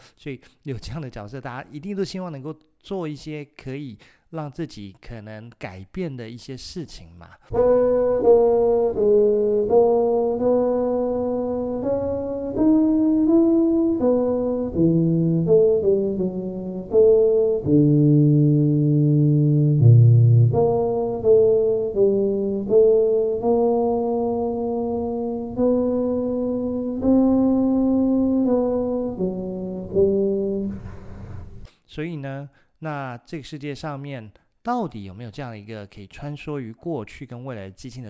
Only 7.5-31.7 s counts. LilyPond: \new Staff \with { instrumentName = "tuba" } { \time 4/4 \tempo 4 = 83 b4 ais4 gis4 ais4 | b2 cis'4 dis'4 | e'4 b4 e4 a8 g8 | fis4 a4 d2~ |
d4 ais,4 ais4 a4 | g4 a4 ais2~ | ais4 b2 c'4~ | c'4 b4 fis4 g4 | }